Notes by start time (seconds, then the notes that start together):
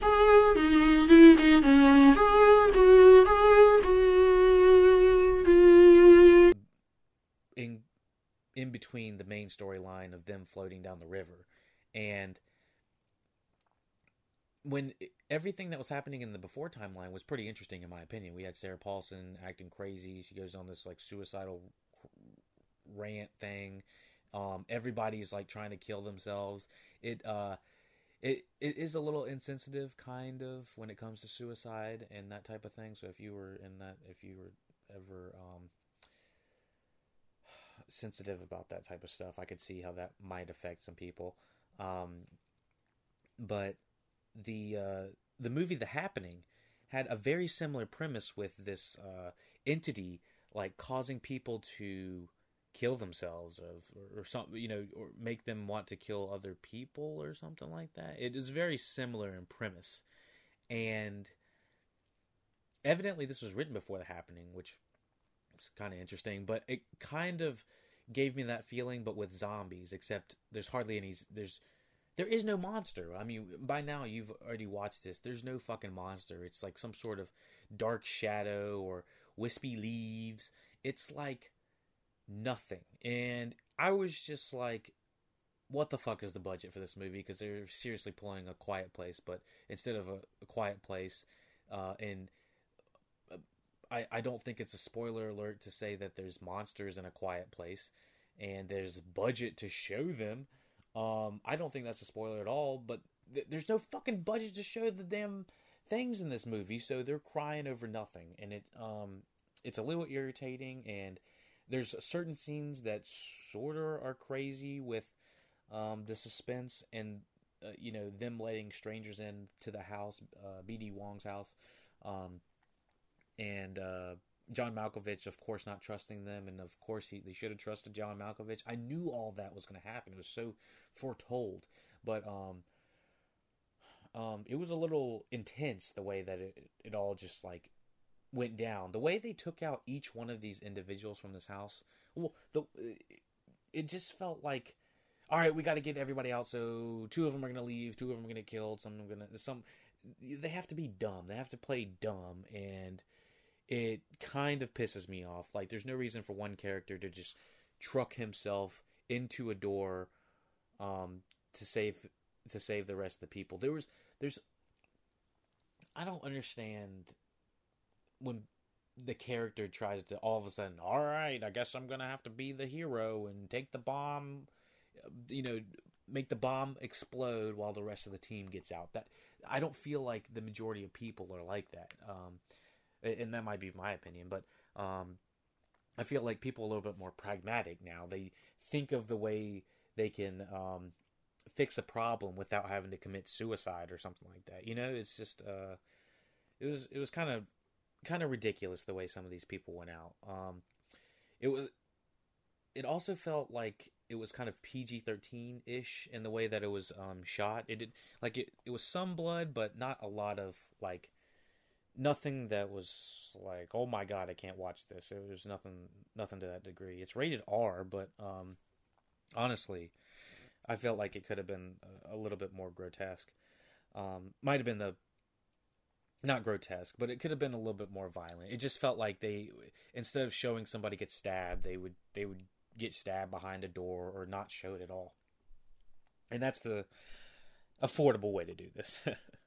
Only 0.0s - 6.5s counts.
0.01 G#4
0.55 D#4
1.08 E4
1.38 D#4
1.62 C#4
2.15 G#4
2.74 F#4
3.25 G#4
3.83 F#4
5.45 F4